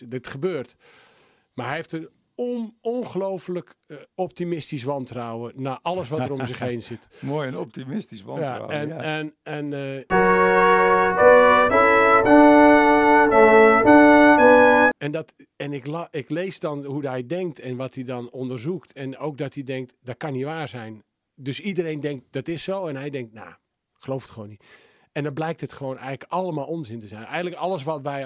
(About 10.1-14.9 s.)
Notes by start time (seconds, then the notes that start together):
10.10 F#3 F#4 A#4 C#5
11.16 B3 B4 D5
11.69 C#4 E4 A4 E5
12.24 D4 F#5
13.29 A3 C#4 E5
13.84 D4 F#5
14.37 B3 B4 G#5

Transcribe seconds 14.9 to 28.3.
en, dat, en ik, la, ik lees dan hoe hij denkt en wat hij dan onderzoekt. En ook dat hij denkt, dat kan niet waar zijn. Dus iedereen denkt, dat is zo. En hij denkt, nou, geloof het gewoon niet. En dan blijkt het gewoon eigenlijk allemaal onzin te zijn. Eigenlijk alles wat wij